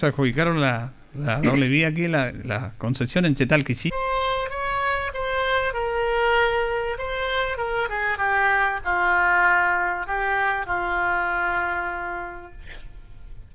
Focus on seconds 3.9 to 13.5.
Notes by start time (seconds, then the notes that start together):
3.90 C5
4.49 C#5
5.13 C5
5.73 A#4
6.98 C5
7.57 A#4
7.88 G#4
8.17 G4
8.84 F4
10.06 G4
10.66 F4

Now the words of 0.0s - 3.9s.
adjudicaron la, doble vía aquí, la, concesión en Chetal